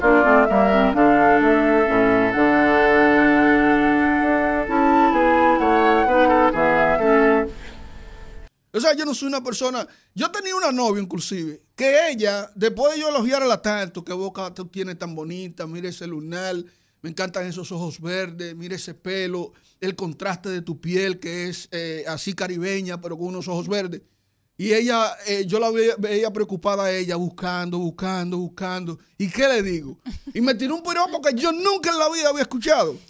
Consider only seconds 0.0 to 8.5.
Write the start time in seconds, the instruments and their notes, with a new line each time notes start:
0.00 bassoon A#3, clarinet D4, oboe F4, flute D5
0.23 bassoon A3, clarinet C4
0.44 bassoon G3, clarinet A#3, oboe A#4, flute E5
0.72 clarinet C4
0.93 bassoon D3, clarinet D4, oboe A4, flute F5
1.40 bassoon A3, flute E5
1.85 bassoon A2, clarinet C#4
2.31 bassoon D3, clarinet D4, flute F#5
4.21 bassoon D4
4.67 bassoon C#4, clarinet E4, flute A5
5.11 bassoon B3, oboe G#4, flute G#5
5.57 bassoon A3, oboe C#5, flute F#5
6.05 bassoon B3, clarinet D#4, oboe B4
6.28 oboe A4
6.52 bassoon E3, clarinet B3, oboe G#4, flute E5
6.98 bassoon A3, clarinet C#4, oboe A4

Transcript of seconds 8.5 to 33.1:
O sea, yo no soy una persona. Yo tenía una novia, inclusive, que ella, después de yo elogiarla tanto, que boca tú tienes tan bonita, mire ese lunar, me encantan esos ojos verdes, mire ese pelo, el contraste de tu piel, que es eh, así caribeña, pero con unos ojos verdes. Y ella, eh, yo la veía, preocupada a ella, buscando, buscando, buscando. ¿Y qué le digo? Y me tiró un piropo que yo nunca en la vida había escuchado.